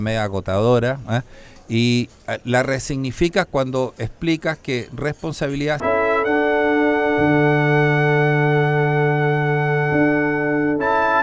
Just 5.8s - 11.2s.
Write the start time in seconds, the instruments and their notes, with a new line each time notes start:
5.80 tuba C#4, trombone E4, horn A4, trumpet E5
6.24 tuba D4, trombone D4, trumpet F#5
7.18 tuba D3
9.91 tuba D4
10.78 tuba C#4, trombone E4, trumpet A5